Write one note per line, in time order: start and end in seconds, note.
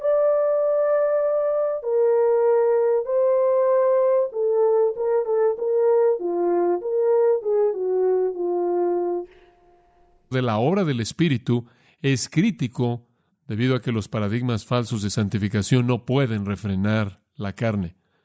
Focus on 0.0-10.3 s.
0.00 1.82 D5
1.82 3.05 A#4
3.05 4.29 C5
4.32 4.94 A4
4.96 5.25 A#4
5.25 5.56 A4
5.58 6.19 A#4
6.19 6.81 F4
6.81 7.42 A#4
7.42 7.73 G#4
7.73 8.34 F#4
8.34 9.27 F4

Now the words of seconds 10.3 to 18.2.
de la obra del Espíritu, es crítico debido a que los paradigmas falsos de santificación no pueden refrenar la carne,